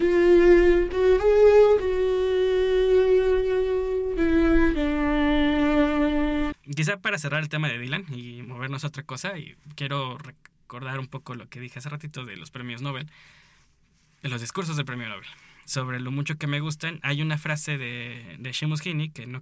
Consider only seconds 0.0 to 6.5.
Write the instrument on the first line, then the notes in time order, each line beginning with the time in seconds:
viola
0.00 F4
0.91 F#4
1.19 G#4
1.79 F#4
4.17 E4
4.75 D4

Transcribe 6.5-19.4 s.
Quizá para cerrar el tema de Dylan y movernos a otra cosa, y quiero recordar un poco lo que dije hace ratito de los premios Nobel, de los discursos del premio Nobel sobre lo mucho que me gustan, hay una frase de, de Seamus Heaney, que no